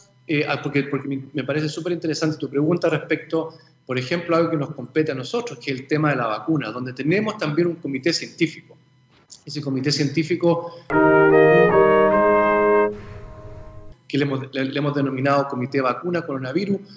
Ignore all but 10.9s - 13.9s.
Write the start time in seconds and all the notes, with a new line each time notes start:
10.90 D#3 D#4 G4 A#4
11.28 A#3 D#5
11.50 F3 G#4
11.70 G3 D#4 A#4 C#5
12.11 G#3 G#4 C5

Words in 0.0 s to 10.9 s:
eh, porque, porque me parece súper interesante tu pregunta respecto, por ejemplo, a algo que nos compete a nosotros, que es el tema de la vacuna, donde tenemos también un comité científico. Ese comité científico